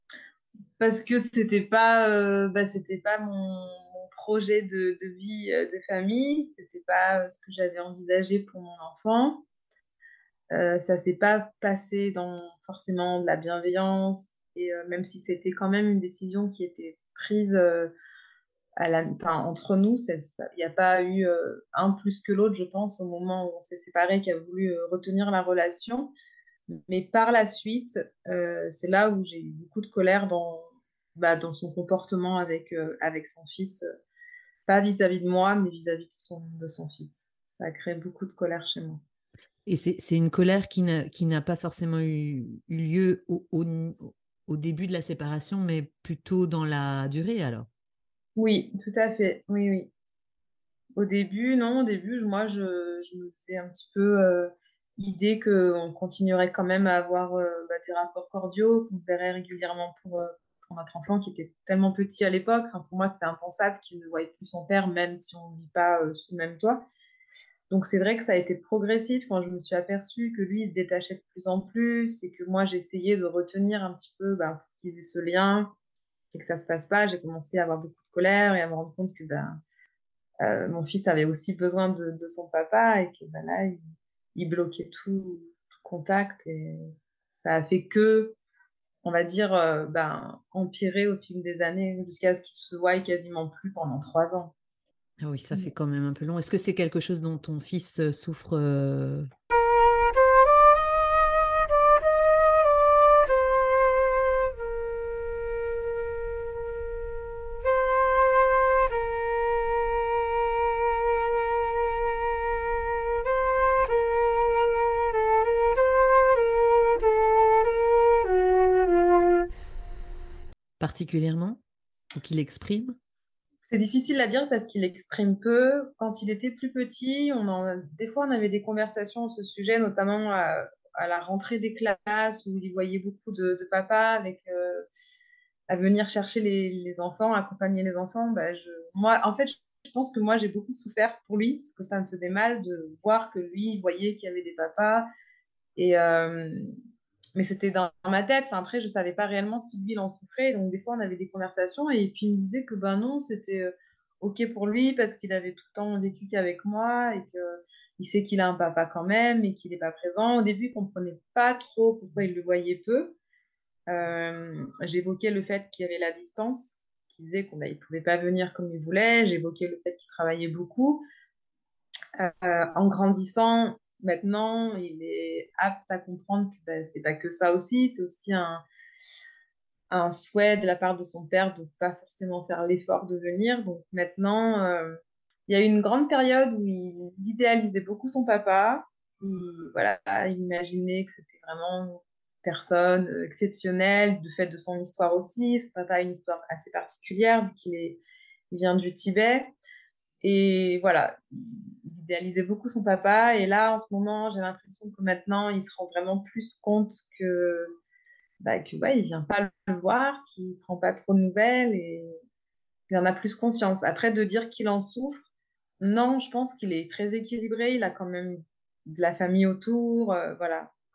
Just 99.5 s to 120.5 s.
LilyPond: \new Staff \with { instrumentName = "flute" } { \time 4/4 \tempo 4 = 96 ais'4 c''8 d''8 dis''4. d''8 | dis''4 d''4 c''2 | ais'1~ | ais'4 c''2 ais'4~ |
ais'1~ | ais'2 c''4 ais'4~ | ais'4 a'8 ais'8 c''4 ais'4 | a'4 ais'4 fis'4 f'4 | }